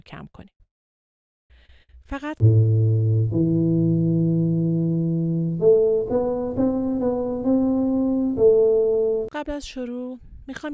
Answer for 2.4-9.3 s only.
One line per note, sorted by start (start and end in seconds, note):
2.40 3.31 A2
3.31 5.60 E3
5.60 6.06 A3
6.09 6.55 B3
6.56 6.99 C4
6.99 7.43 B3
7.43 8.36 C4
8.36 9.29 A3